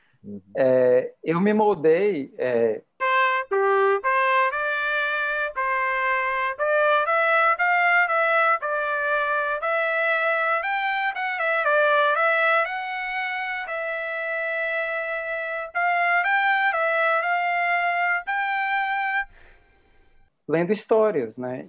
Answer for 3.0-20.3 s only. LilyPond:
\new Staff \with { instrumentName = "trumpet" } { \time 4/4 \tempo 4 = 118 c''4 g'4 c''4 d''4~ | d''4 c''2 d''4 | e''4 f''4 e''4 d''4~ | d''4 e''2 g''4 |
fis''8 e''8 d''4 e''4 fis''4~ | fis''4 e''2.~ | e''4 f''4 g''4 e''4 | f''2 g''2 | }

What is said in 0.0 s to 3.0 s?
uhum. é, eu me moldei é,